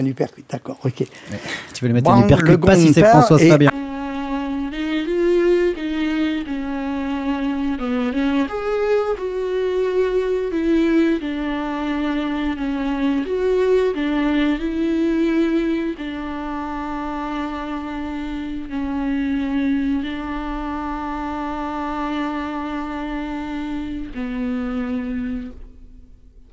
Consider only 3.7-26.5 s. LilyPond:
\new Staff \with { instrumentName = "viola" } { \time 4/4 \tempo 4 = 88 cis'4. dis'8 f'4 dis'4 | cis'2 b8 cis'8 gis'4 | fis'2 e'4 d'4~ | d'4 cis'4 fis'4 d'4 |
e'2 d'2~ | d'2 cis'2 | d'1~ | d'2 b2 | }